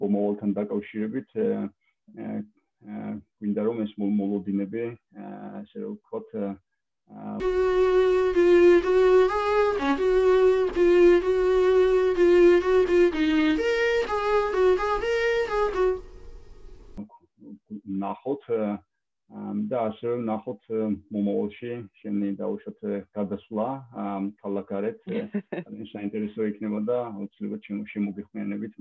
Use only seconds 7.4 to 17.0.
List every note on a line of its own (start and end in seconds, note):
7.40 8.34 F#4
8.34 8.81 F4
8.82 9.29 F#4
9.29 9.76 G#4
9.78 9.97 C#4
9.97 10.68 F#4
10.76 11.21 F4
11.21 12.15 F#4
12.15 12.61 F4
12.61 12.85 F#4
12.88 13.11 F4
13.13 13.57 D#4
13.57 14.05 A#4
14.07 14.53 G#4
14.53 14.77 F#4
14.78 15.01 G#4
15.01 15.48 A#4
15.48 15.72 G#4
15.74 15.97 F#4